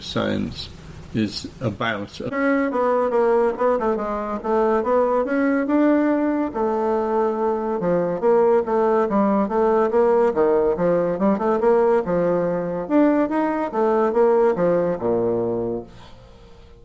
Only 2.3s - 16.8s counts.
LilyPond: \new Staff \with { instrumentName = "bassoon" } { \time 4/4 \tempo 4 = 142 cis'4 b4 ais4 b8 a8 | gis4 a4 b4 cis'4 | d'2 a2~ | a4 f4 ais4 a4 |
g4 a4 ais4 dis4 | f4 g8 a8 ais4 f4~ | f4 d'4 dis'4 a4 | ais4 f4 ais,2 | }